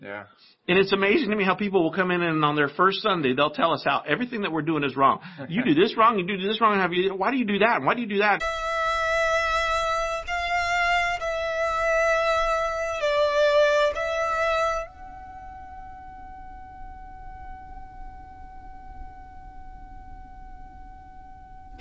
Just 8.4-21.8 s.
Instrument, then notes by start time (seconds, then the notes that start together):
violin
8.40 E5
10.27 F5
11.19 E5
13.00 D5
13.95 E5
14.86 F#5